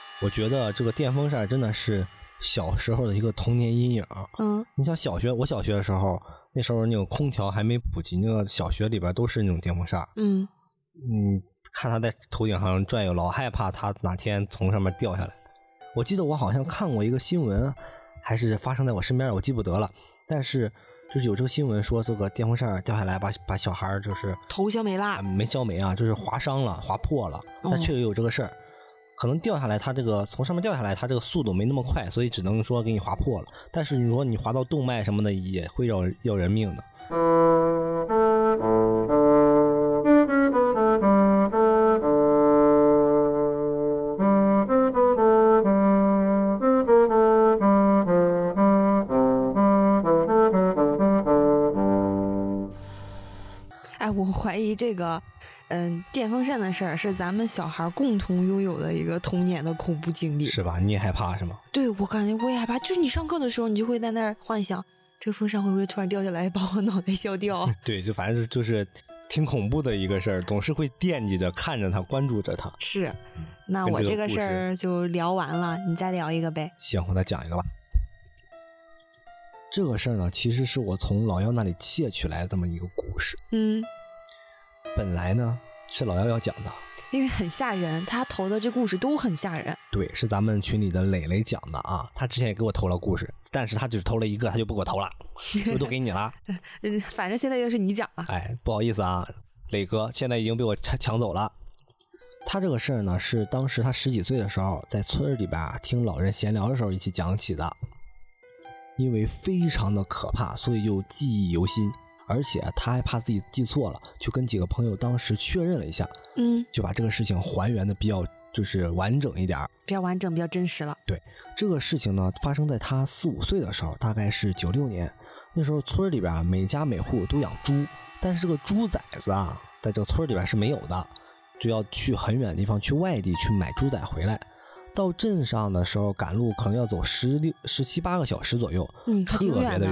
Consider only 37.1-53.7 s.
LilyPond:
\new Staff \with { instrumentName = "bassoon" } { \time 4/4 \tempo 4 = 123 e2 a4 a,4 | d2 d'8 cis'8 b8 a8 | g4 a4 d2~ | d2~ d8 g4 c'8 |
b8 a4 g2 c'8 | ais8 a4 g4 f4 g8~ | g8 c4 g4 e8 a8 fis8 | d8 g8 d4 g,2 | }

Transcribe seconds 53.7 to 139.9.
哎，我怀疑这个，嗯，电风扇的事儿是咱们小孩共同拥有的一个童年的恐怖经历。是吧？你也害怕是吗？对我感觉我也害怕，就是你上课的时候，你就会在那儿幻想，这个风扇会不会突然掉下来把我脑袋削掉？对，就反正就是挺恐怖的一个事儿，总是会惦记着、看着它、关注着它。是，那我这个事儿就聊完了，你再聊一个呗。行，我再讲一个吧。这个事儿呢，其实是我从老幺那里窃取来的这么一个故事。嗯，本来呢是老幺要讲的，因为很吓人，他投的这故事都很吓人。对，是咱们群里的磊磊讲的啊。他之前也给我投了故事，但是他只投了一个，他就不给我投了，是不是都给你了？嗯，反正现在又是你讲了。哎，不好意思啊，磊哥，现在已经被我抢抢走了。他这个事儿呢，是当时他十几岁的时候，在村里边啊听老人闲聊的时候一起讲起的。因为非常的可怕，所以又记忆犹新，而且他还怕自己记错了，就跟几个朋友当时确认了一下，嗯，就把这个事情还原的比较就是完整一点儿。比较完整，比较真实了。对这个事情呢，发生在他四五岁的时候，大概是九六年。那时候村里边啊，每家每户都养猪，但是这个猪崽子啊，在这个村里边是没有的，就要去很远的地方，去外地去买猪仔回来。到镇上的时候，赶路可能要走十六、十七八个小时左右，嗯，特别的的。